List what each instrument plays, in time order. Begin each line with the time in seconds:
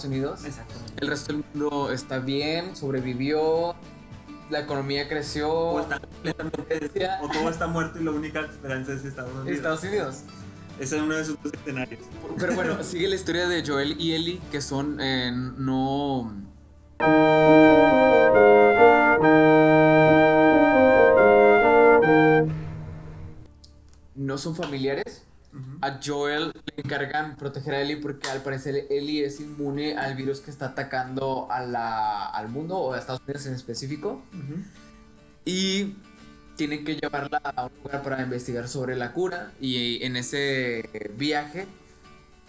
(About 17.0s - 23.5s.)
17.00 tuba D#3, trombone D#4, horn A#4, trumpet G5
17.45 tuba D#4
17.68 tuba D4
17.90 tuba C4, horn C5
18.10 tuba A#3
18.32 tuba G#3, trumpet F5
18.75 tuba A#3, trombone D4, horn A#4
19.18 tuba D#3, trombone D#4, trumpet G5
20.07 tuba D#4
20.52 tuba D4
20.71 tuba C4, horn C5
20.95 tuba A#3
21.16 tuba G#3, trumpet F5
21.58 tuba A#3, trombone D4, horn A#4
22.01 tuba D#3, trombone A#3, trumpet G5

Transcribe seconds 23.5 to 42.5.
no son familiares. A Joel le encargan proteger a Ellie porque al parecer Ellie es inmune al virus que está atacando a la, al mundo o a Estados Unidos en específico. Y tienen que llevarla a un lugar para investigar sobre la cura. Y en ese viaje